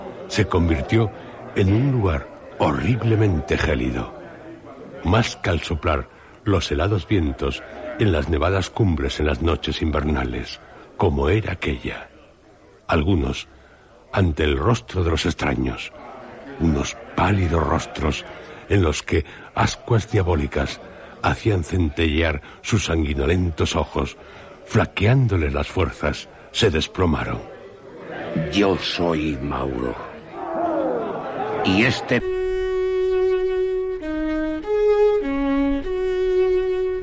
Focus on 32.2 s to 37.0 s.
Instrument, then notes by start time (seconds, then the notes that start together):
viola
32.20 F#4
34.00 D#4
34.63 G#4
35.22 C#4
35.83 F#4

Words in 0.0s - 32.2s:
se convirtió en un lugar horriblemente gélido. Más que al soplar los helados vientos en las nevadas cumbres en las noches invernales, como era aquella. Algunos, ante el rostro de los extraños, unos pálidos rostros en los que ascuas diabólicas hacían centellear sus sanguinolentos ojos, flaqueándoles las fuerzas, se desplomaron. Yo soy Mauro. Y este